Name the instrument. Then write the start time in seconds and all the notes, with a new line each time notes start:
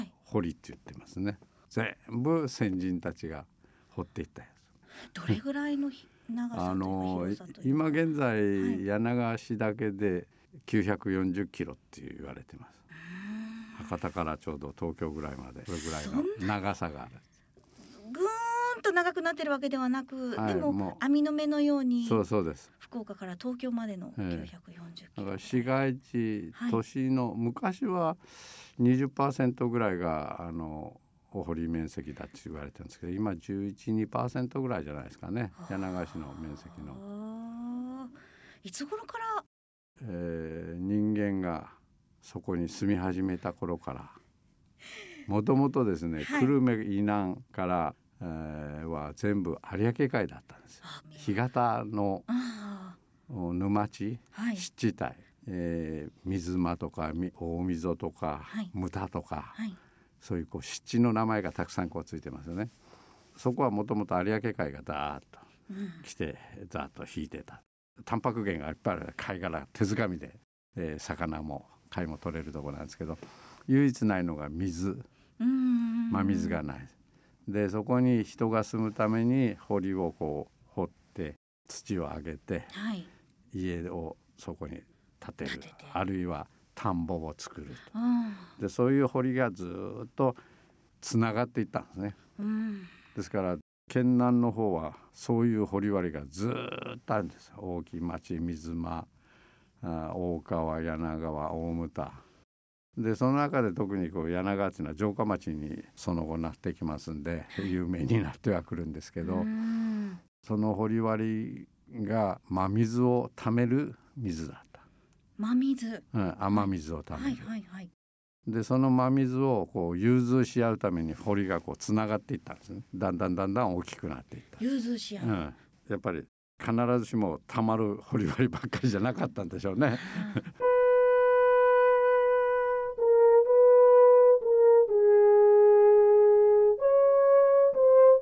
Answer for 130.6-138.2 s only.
horn
130.60 B4
132.97 A#4
133.45 B4
134.41 A#4
134.88 G#4
136.78 C#5
137.74 C5